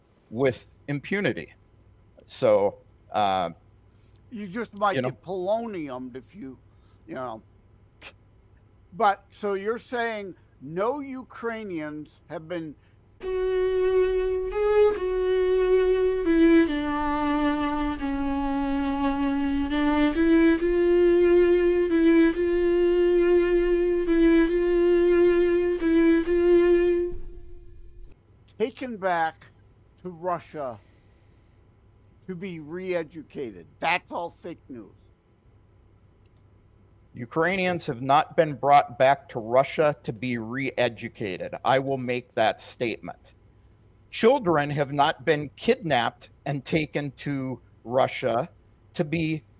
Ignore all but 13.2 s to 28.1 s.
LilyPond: \new Staff \with { instrumentName = "viola" } { \time 4/4 \tempo 4 = 138 fis'2. gis'4 | fis'2. e'4 | d'2. cis'4~ | cis'2. d'4 |
e'4 f'2. | e'4 f'2.~ | f'4 e'4 f'2~ | f'4 e'4 f'2 | }